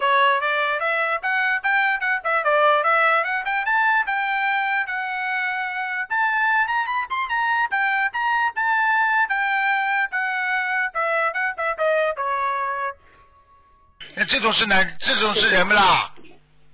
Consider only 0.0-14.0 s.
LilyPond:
\new Staff \with { instrumentName = "trumpet" } { \time 4/4 \tempo 4 = 148 cis''4 d''4 e''4 fis''4 | g''4 fis''8 e''8 d''4 e''4 | fis''8 g''8 a''4 g''2 | fis''2. a''4~ |
a''8 ais''8 b''8 c'''8 ais''4 g''4 | ais''4 a''2 g''4~ | g''4 fis''2 e''4 | fis''8 e''8 dis''4 cis''2 | }